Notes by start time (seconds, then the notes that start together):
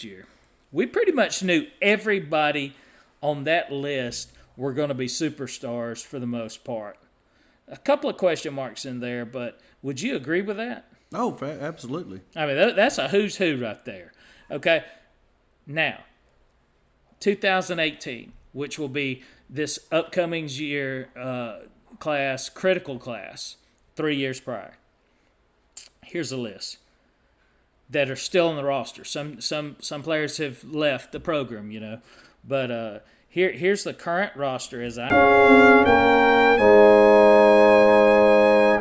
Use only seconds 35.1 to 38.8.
35.10 C#4 G#4 F5
35.45 C4
35.85 A#3 A#4 G5
36.57 G#3 D#4 C5 G#5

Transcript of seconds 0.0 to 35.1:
year we pretty much knew everybody on that list were going to be superstars for the most part. A couple of question marks in there, but would you agree with that? Oh, absolutely. I mean, that's a who's who right there. Okay. Now, 2018, which will be this upcoming year uh, class, critical class, three years prior. Here's a list that are still on the roster. Some some some players have left the program, you know, but uh, here here's the current roster as I